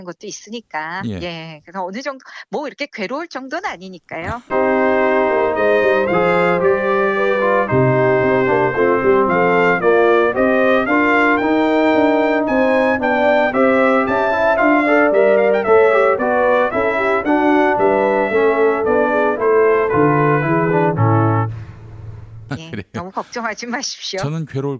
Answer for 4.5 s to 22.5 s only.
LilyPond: <<
  \new Staff \with { instrumentName = "trumpet" } { \time 4/4 \tempo 4 = 113 c''2 dis''4 f''4 | d''2 c''2~ | c''4 f''4 d''4 dis''4 | f''4 g''2 gis''4 |
g''4 e''4 a''4 f''4 | e''8 f''16 g''16 e''4 d''4 e''4 | fis''4 e''2 d''4 | c''4 b'2 a'4 | }
  \new Staff \with { instrumentName = "horn" } { \time 4/4 g'2 c''2~ | c''4 b'4 g'2 | f'8 g'8 a'4 f'4 c''4 | ais'2. c''4 |
d''4 c''4 e''4. d''8~ | d''4 cis''4 b'4 a'8 g'8 | fis'4 b'4 a'4. gis'8 | a'2 gis'4 e'4 | }
  \new Staff \with { instrumentName = "trombone" } { \time 4/4 dis'2. gis'4 | g'4. f'8 dis'4. d'8 | c'2 ais4 g'4 | f'4 dis'2. |
d'4 g'4. e'8 f'8 a'8 | ais'4 a'8 g'8 fis'4 e'4 | d'2 cis'4 d'4 | e'4 f'4 e'8 d'8 cis'4 | }
  \new Staff \with { instrumentName = "tuba" } { \time 4/4 c'4. ais8 gis8 g8 f4 | g2 c4 c'8 ais8 | a8 g8 f4 ais4 c'4 | d'4 dis'4 d'4 c'4 |
b4 c'4 cis'4 d'4 | g4 a4 b4 cis'4 | d'4 g4 a4 b4 | a4 d4 e4 a,4 | }
>>